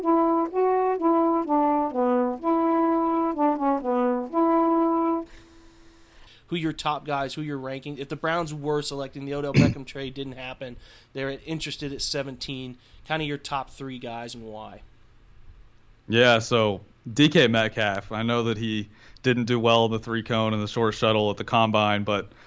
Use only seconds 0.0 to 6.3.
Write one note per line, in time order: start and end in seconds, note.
0.00 0.48 E4
0.50 0.97 F#4
0.97 1.44 E4
1.44 1.91 D4
1.91 2.39 B3
2.39 3.34 E4
3.34 3.56 D4
3.56 3.80 C#4
3.81 4.29 B3
4.29 5.25 E4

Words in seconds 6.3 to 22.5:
who your top guys, who you're ranking. If the Browns were selecting the Odell Beckham trade didn't happen, they're interested at 17. Kind of your top three guys and why. Yeah, so DK Metcalf, I know that he didn't do well in the three cone and the short shuttle at the combine, but